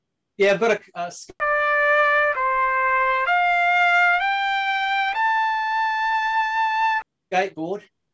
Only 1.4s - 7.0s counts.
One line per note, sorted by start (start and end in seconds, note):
1.40 2.34 D5
2.35 3.26 C5
3.26 4.20 F5
4.20 5.13 G5
5.14 7.02 A5